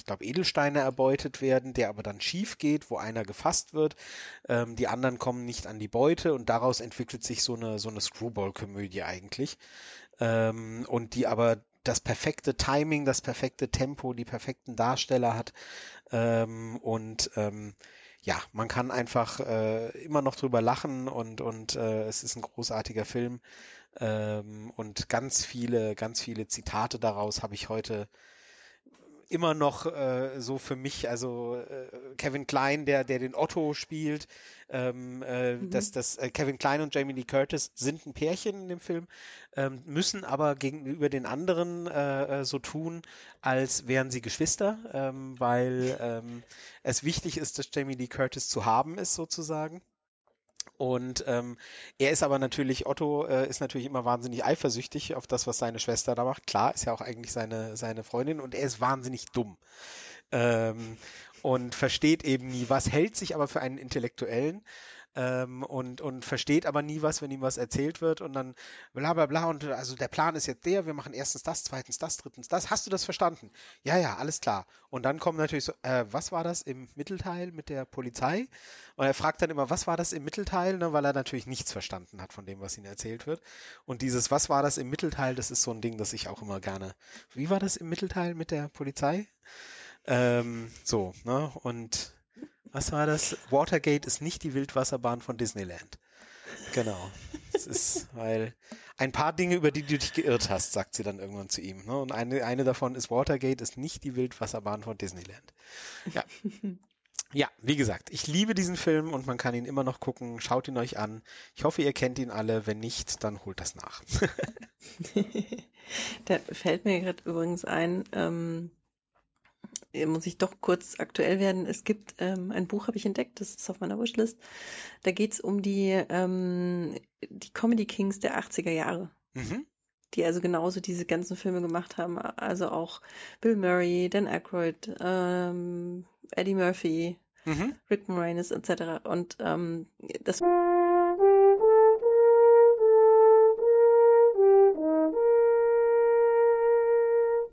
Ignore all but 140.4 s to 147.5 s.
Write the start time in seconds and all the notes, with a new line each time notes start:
140.40 F4
141.18 G4
141.59 A4
142.02 A#4
142.77 A4
143.58 A#4
144.34 G4
144.74 D#4
145.12 A#4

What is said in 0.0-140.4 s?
glaube, Edelsteine erbeutet werden, der aber dann schief geht, wo einer gefasst wird. Ähm, die anderen kommen nicht an die Beute und daraus entwickelt sich so eine so eine Screwball-Komödie eigentlich, ähm, und die aber das perfekte Timing, das perfekte Tempo, die perfekten Darsteller hat ähm, und ähm, ja, man kann einfach äh, immer noch drüber lachen und und äh, es ist ein großartiger Film. Ähm, und ganz viele, ganz viele Zitate daraus habe ich heute immer noch äh, so für mich, also äh, Kevin Klein, der der den Otto spielt, ähm, äh, Mhm. dass das äh, Kevin Klein und Jamie Lee Curtis sind ein Pärchen in dem Film, ähm, müssen aber gegenüber den anderen äh, äh, so tun, als wären sie Geschwister, ähm, weil ähm, es wichtig ist, dass Jamie Lee Curtis zu haben ist sozusagen. Und ähm, er ist aber natürlich, Otto äh, ist natürlich immer wahnsinnig eifersüchtig auf das, was seine Schwester da macht. Klar, ist ja auch eigentlich seine, seine Freundin und er ist wahnsinnig dumm. Ähm, und versteht eben nie was, hält sich aber für einen Intellektuellen ähm, und, und versteht aber nie was, wenn ihm was erzählt wird und dann bla bla bla und also der Plan ist jetzt der, wir machen erstens das, zweitens das, drittens das. Hast du das verstanden? Ja, ja, alles klar. Und dann kommen natürlich so, äh, was war das im Mittelteil mit der Polizei? Und er fragt dann immer, was war das im Mittelteil, ne, weil er natürlich nichts verstanden hat von dem, was ihm erzählt wird. Und dieses, was war das im Mittelteil, das ist so ein Ding, das ich auch immer gerne. Wie war das im Mittelteil mit der Polizei? Ähm, so, ne? Und was war das? Watergate ist nicht die Wildwasserbahn von Disneyland. Genau. Das ist, weil ein paar Dinge, über die du dich geirrt hast, sagt sie dann irgendwann zu ihm. Ne? Und eine, eine davon ist Watergate ist nicht die Wildwasserbahn von Disneyland. Ja. Ja, wie gesagt, ich liebe diesen Film und man kann ihn immer noch gucken. Schaut ihn euch an. Ich hoffe, ihr kennt ihn alle. Wenn nicht, dann holt das nach. da fällt mir gerade übrigens ein, ähm, muss ich doch kurz aktuell werden. Es gibt ähm, ein Buch, habe ich entdeckt, das ist auf meiner Wishlist. Da geht's um die, ähm, die Comedy Kings der 80er Jahre. Mhm. Die also genauso diese ganzen Filme gemacht haben. Also auch Bill Murray, Dan Aykroyd, ähm, Eddie Murphy, mhm. Rick Moranis etc. Und ähm, das